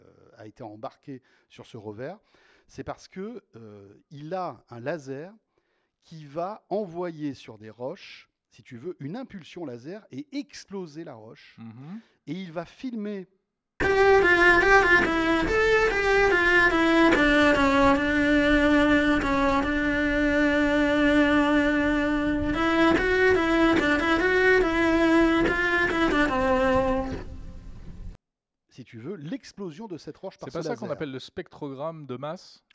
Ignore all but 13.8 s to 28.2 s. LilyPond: \new Staff \with { instrumentName = "cello" } { \time 4/4 \tempo 4 = 144 g'4 f'4 g'8 f'8 e'4 | a'4 g'4 f'4 e'4 | d'4 cis'4 d'2~ | d'4 cis'4 d'2~ |
d'1~ | d'4 e'4 fis'4 e'4 | d'8 e'8 fis'4 e'2 | f'4 e'8 d'8 c'2 | }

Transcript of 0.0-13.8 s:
euh, a été embarqué sur ce revers? C'est parce que euh, il a un laser qui va envoyer sur des roches, si tu veux, une impulsion laser et exploser la roche. Mhm. Et il va filmer,